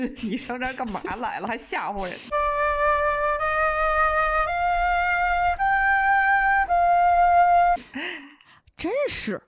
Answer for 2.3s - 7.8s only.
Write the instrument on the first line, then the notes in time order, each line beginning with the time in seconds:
flute
2.30 D5
3.39 D#5
4.46 F5
5.57 G5
6.67 F5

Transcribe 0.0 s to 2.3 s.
你上这儿干嘛来了？还吓唬人